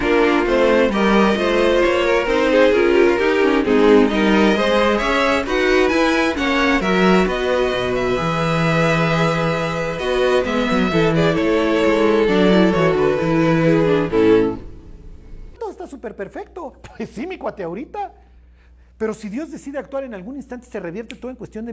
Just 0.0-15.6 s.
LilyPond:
<<
  \new Staff \with { instrumentName = "violin" } { \time 4/4 \tempo 4 = 132 ais'4 c''4 dis''2 | cis''4 c''4 ais'2 | gis'4 dis''2 e''4 | fis''4 gis''4 fis''4 e''4 |
dis''4. e''2~ e''8~ | e''2 dis''4 e''4~ | e''8 d''8 cis''2 d''4 | cis''8 b'2~ b'8 a'4 | }
  \new Staff \with { instrumentName = "violin" } { \time 4/4 f'2 ais'4 c''4~ | c''8 ais'4 gis'4 g'16 f'16 g'4 | dis'4 ais'4 c''4 cis''4 | b'2 cis''4 ais'4 |
b'1~ | b'1 | a'8 gis'8 a'2.~ | a'2 gis'4 e'4 | }
  \new Staff \with { instrumentName = "viola" } { \time 4/4 d'4 c'4 g'4 f'4~ | f'4 dis'4 f'4 dis'8 cis'8 | c'4 dis'4 gis'2 | fis'4 e'4 cis'4 fis'4~ |
fis'2 gis'2~ | gis'2 fis'4 b4 | e'2. d'8 e'8 | fis'4 e'4. d'8 cis'4 | }
  \new Staff \with { instrumentName = "cello" } { \time 4/4 ais4 a4 g4 a4 | ais4 c'4 cis'4 dis'4 | gis4 g4 gis4 cis'4 | dis'4 e'4 ais4 fis4 |
b4 b,4 e2~ | e2 b4 gis8 fis8 | e4 a4 gis4 fis4 | e8 d8 e2 a,4 | }
>>